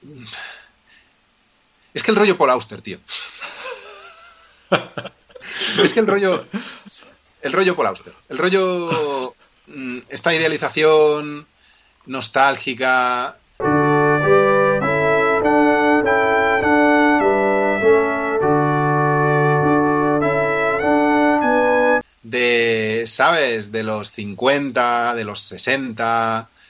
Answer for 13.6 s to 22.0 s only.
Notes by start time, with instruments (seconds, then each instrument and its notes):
13.60 tuba D3, trombone F#4, horn A4, trumpet D5
14.22 tuba G3, trombone G4, horn B4
14.80 tuba C#4, trombone E4, horn A4, trumpet E5
15.41 tuba D4, trombone D4, trumpet F#5
16.01 tuba C#4, trombone E4, trumpet G5
16.60 trombone D4, tuba D4, trumpet F#5
17.19 tuba G3, horn B4, trumpet E5
17.79 tuba A3, trombone C#4, horn A4
18.40 tuba D3, trombone F#4, trumpet D5
19.62 tuba D4
20.20 tuba C#4, trombone E4, trumpet E5
20.79 trombone D4, tuba D4, trumpet F#5
21.41 tuba B3, horn B4, trumpet G#5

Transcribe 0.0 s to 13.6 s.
Es que el rollo Paul Auster, tío. es que el rollo. El rollo Paul Auster. El rollo. Mm, esta idealización nostálgica